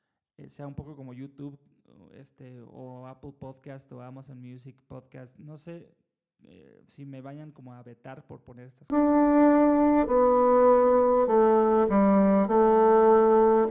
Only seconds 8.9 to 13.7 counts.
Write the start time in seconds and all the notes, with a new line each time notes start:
8.90 D4
10.07 B3
11.27 A3
11.89 G3
12.47 A3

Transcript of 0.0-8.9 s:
eh, sea un poco como YouTube este, o Apple Podcast o Amazon Music Podcast. No sé eh, si me vayan como a vetar por poner estas